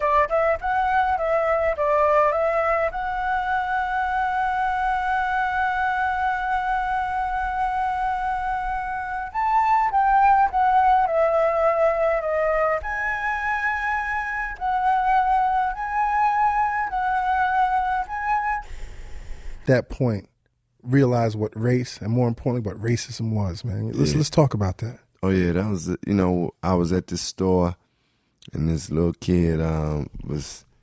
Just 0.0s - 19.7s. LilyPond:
\new Staff \with { instrumentName = "flute" } { \time 4/4 \tempo 4 = 103 d''8 e''8 fis''4 e''4 d''4 | e''4 fis''2.~ | fis''1~ | fis''1 |
a''4 g''4 fis''4 e''4~ | e''4 dis''4 gis''2~ | gis''4 fis''2 gis''4~ | gis''4 fis''2 gis''4 | }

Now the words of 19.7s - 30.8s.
that point realize what race and more importantly what racism was, man. Let's Yeah. let's talk about that. Oh yeah, that was you know I was at this store, and this little kid um, was